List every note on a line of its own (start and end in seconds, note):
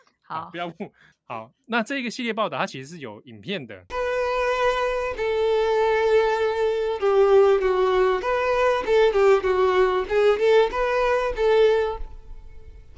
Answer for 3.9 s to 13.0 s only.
3.90 5.14 B4
5.17 6.99 A4
6.99 7.61 G4
7.61 8.21 F#4
8.21 8.83 B4
8.85 9.12 A4
9.12 9.43 G4
9.43 10.05 F#4
10.09 10.39 G#4
10.39 10.70 A4
10.71 11.33 B4
11.36 11.97 A4